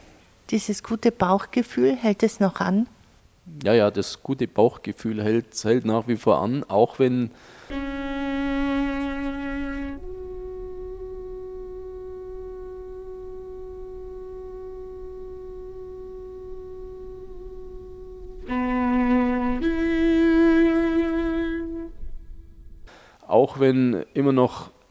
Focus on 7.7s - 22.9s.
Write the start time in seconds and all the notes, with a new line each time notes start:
7.70 C#4
9.96 F#4
18.48 B3
19.61 E4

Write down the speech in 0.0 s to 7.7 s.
Dieses gute Bauchgefühl, hält es noch an? Ja, ja, das gute Bauchgefühl hält, hält nach wie vor an, auch wenn,